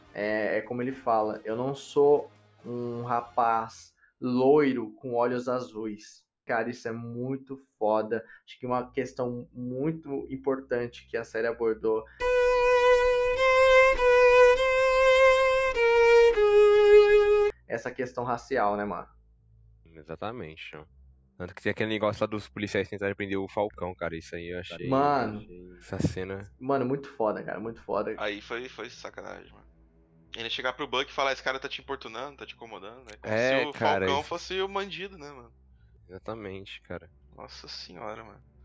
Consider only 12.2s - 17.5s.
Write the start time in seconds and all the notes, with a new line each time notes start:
12.20 B4
13.36 C5
13.97 B4
14.56 C5
15.74 A#4
16.35 G#4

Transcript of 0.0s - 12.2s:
É, é como ele fala, eu não sou um rapaz loiro com olhos azuis. Cara, isso é muito foda. Acho que uma questão muito importante que a série abordou